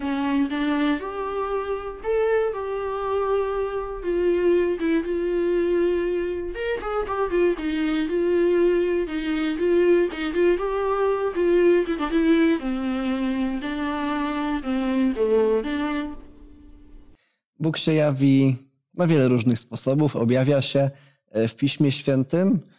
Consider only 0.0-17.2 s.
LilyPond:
\new Staff \with { instrumentName = "viola" } { \time 4/4 \tempo 4 = 119 cis'4 d'4 g'2 | a'4 g'2. | f'4. e'8 f'2~ | f'4 ais'8 gis'8 g'8 f'8 dis'4 |
f'2 dis'4 f'4 | dis'8 f'8 g'4. f'4 e'16 d'16 | e'4 c'2 d'4~ | d'4 c'4 a4 d'4 | }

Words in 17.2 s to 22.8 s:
Bóg się jawi na wiele różnych sposobów. Objawia się e, w Piśmie Świętym,